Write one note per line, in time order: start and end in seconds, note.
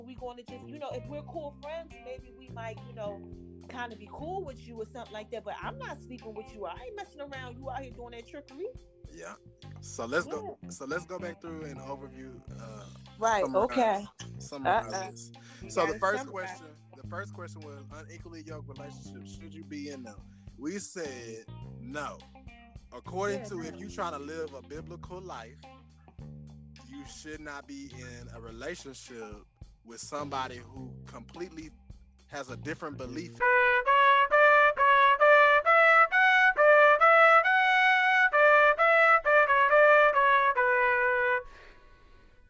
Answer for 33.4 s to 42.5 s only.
33.40 33.85 B4
33.85 34.30 C#5
34.30 34.75 D5
34.77 35.19 C#5
35.19 35.63 D5
35.64 36.09 E5
36.10 36.55 F#5
36.56 36.99 D5
36.99 37.43 E5
37.43 38.32 F#5
38.32 38.76 D5
38.77 39.22 E5
39.24 39.47 D5
39.47 39.69 C#5
39.69 40.13 D5
40.13 40.55 C#5
40.55 41.45 B4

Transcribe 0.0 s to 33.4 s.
we're going to just, you know, if we're cool friends, maybe we might, you know, kind of be cool with you or something like that. But I'm not sleeping with you. I ain't messing around. You out here doing that trickery. Yeah. So let's go. So let's go back through and overview. Uh, Right. summarize- Okay. Summarize Uh-uh. this. So the first summarize. question, the first question was unequally yoked relationships. Should you be in them? We said no. According Yeah, to if no. you trying to live a biblical life, you should not be in a relationship with somebody who completely has a different belief